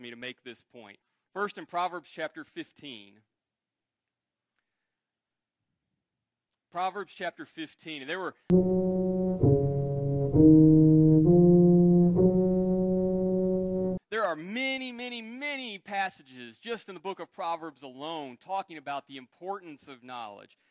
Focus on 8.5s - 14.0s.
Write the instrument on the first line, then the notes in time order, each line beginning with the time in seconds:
tuba
8.50 F#3
9.42 C#3
10.34 D#3
11.24 F3
12.16 F#3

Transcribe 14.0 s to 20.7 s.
there are many, many, many passages just in the book of Proverbs alone talking about the importance of knowledge